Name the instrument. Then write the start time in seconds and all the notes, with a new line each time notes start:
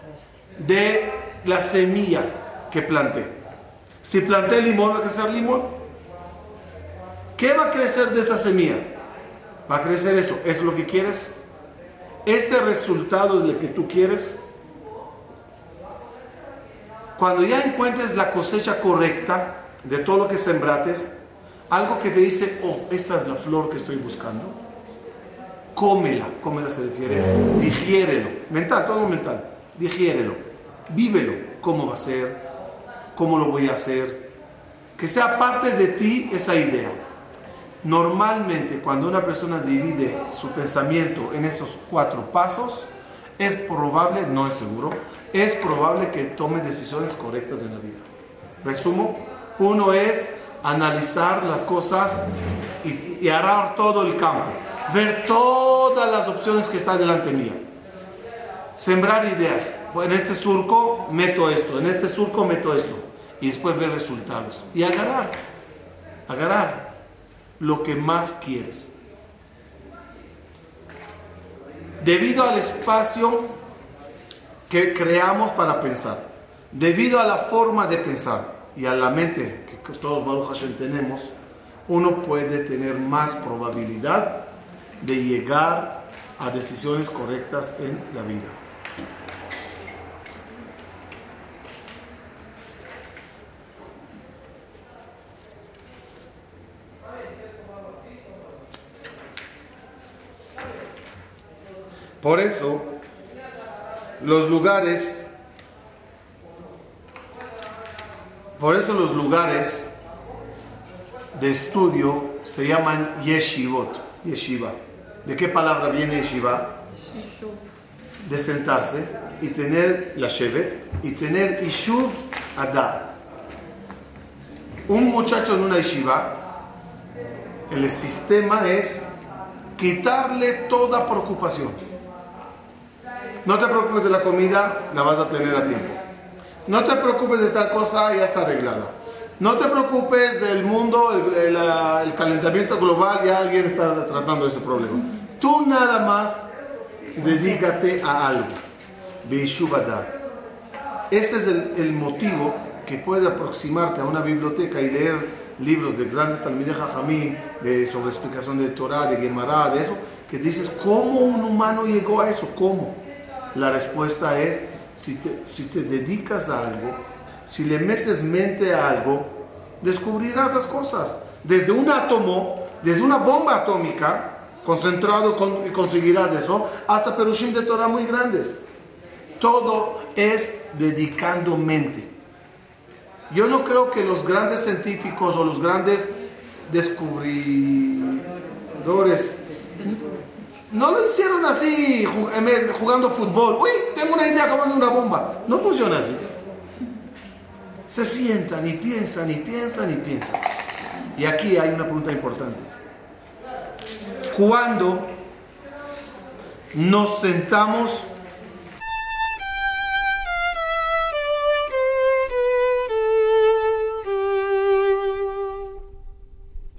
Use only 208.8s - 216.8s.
violin
208.80 A5
209.39 G5
210.25 F5
210.54 E5
211.12 D5
211.70 C5
212.30 B4
212.88 A4
214.03 G4